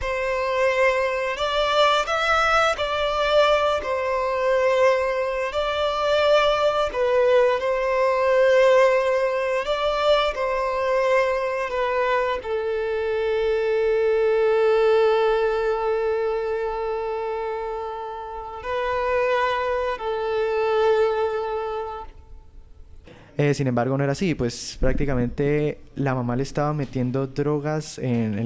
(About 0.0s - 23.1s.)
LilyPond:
\new Staff \with { instrumentName = "violin" } { \time 4/4 \tempo 4 = 87 c''2 d''4 e''4 | d''4. c''2~ c''8 | d''2 b'4 c''4~ | c''2 d''4 c''4~ |
c''4 b'4 a'2~ | a'1~ | a'2. b'4~ | b'4 a'2. | }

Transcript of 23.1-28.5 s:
Sin embargo, no era así, pues prácticamente la mamá le estaba metiendo drogas en, en